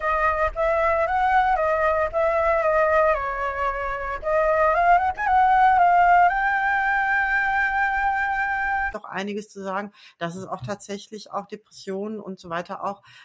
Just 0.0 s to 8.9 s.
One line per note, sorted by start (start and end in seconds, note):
0.00 0.51 D#5
0.55 1.06 E5
1.06 1.56 F#5
1.56 2.08 D#5
2.12 2.62 E5
2.62 3.14 D#5
3.14 4.19 C#5
4.22 4.74 D#5
4.74 4.98 F5
4.98 5.11 F#5
5.16 5.26 G#5
5.26 5.78 F#5
5.78 6.28 F5
6.28 8.92 G5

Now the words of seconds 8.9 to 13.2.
doch einiges zu sagen, dass es auch tatsächlich auch Depressionen und so weiter auch